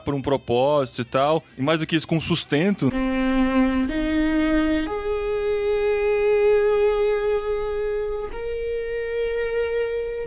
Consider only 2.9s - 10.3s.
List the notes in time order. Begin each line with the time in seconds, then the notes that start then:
2.91 C4
3.88 D#4
4.86 G#4
8.32 A#4